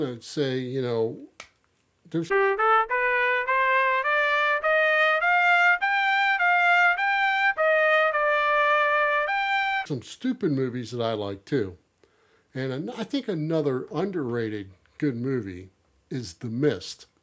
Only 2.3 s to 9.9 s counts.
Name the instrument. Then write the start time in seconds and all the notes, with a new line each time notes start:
trumpet
2.30 G4
2.57 A4
2.89 B4
3.46 C5
4.03 D5
4.62 D#5
5.20 F5
5.80 G5
6.38 F5
6.97 G5
7.56 D#5
8.12 D5
9.27 G5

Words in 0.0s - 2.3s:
to say, you know, there's